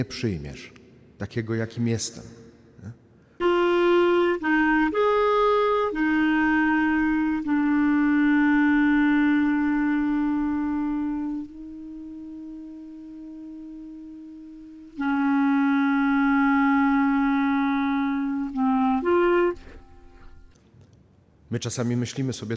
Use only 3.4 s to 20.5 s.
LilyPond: \new Staff \with { instrumentName = "clarinet" } { \time 4/4 \tempo 4 = 119 f'2 dis'4 gis'4~ | gis'4 dis'2. | d'1~ | d'1 |
dis'1~ | dis'2. cis'4~ | cis'1~ | cis'2 c'4 f'4 | }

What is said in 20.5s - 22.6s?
My czasami myślimy sobie